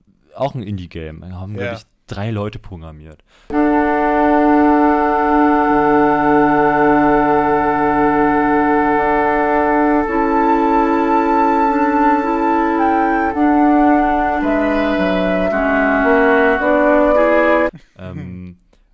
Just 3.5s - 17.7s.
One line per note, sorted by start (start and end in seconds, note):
3.50 10.05 D4
3.50 5.68 D4
3.50 14.41 A4
3.50 10.05 F#5
5.68 8.95 D3
8.95 10.04 D4
10.06 13.34 C#4
10.06 11.68 E4
10.06 12.78 A5
11.68 12.22 D4
12.22 13.32 E4
12.78 13.32 G5
13.33 14.41 D4
13.33 15.51 D4
13.33 14.42 F#5
14.41 14.95 G#3
14.41 15.50 B4
14.41 16.59 E5
14.97 15.50 F#3
15.50 16.03 G#3
15.50 16.59 C#4
15.50 17.14 F#4
16.03 16.57 A#3
16.59 17.69 B3
16.59 17.14 D4
16.59 17.68 D5
17.14 17.68 E4
17.14 17.69 G#4